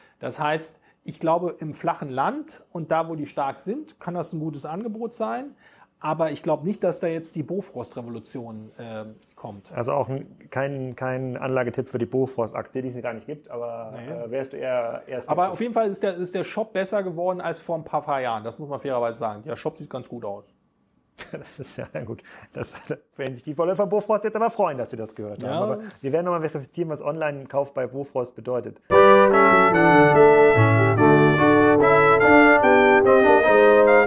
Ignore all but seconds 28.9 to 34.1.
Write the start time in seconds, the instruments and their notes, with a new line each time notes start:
28.90 tuba G3, trombone G4, horn B4, trumpet D5
29.30 trombone C#4, horn A4, trumpet E5
29.50 tuba F#3
29.71 tuba E3, trombone D4, trumpet F#5
29.91 tuba D3
30.13 tuba A3, trumpet E5
30.55 tuba A2, trombone C#4
30.77 horn G4
30.95 tuba D3, trombone A3, horn F#4, trumpet D5
31.37 tuba D4, trombone F#4, horn A4
31.79 tuba C#4, trombone E4, trumpet E5
32.19 trombone D4, tuba D4, trumpet F5
32.61 tuba B3, horn G4, trumpet G5
33.04 trombone C4, tuba C4, trumpet D#5
33.22 tuba A#3, trombone D4
33.44 tuba G#3, trombone D#4, horn C5
33.86 trumpet F5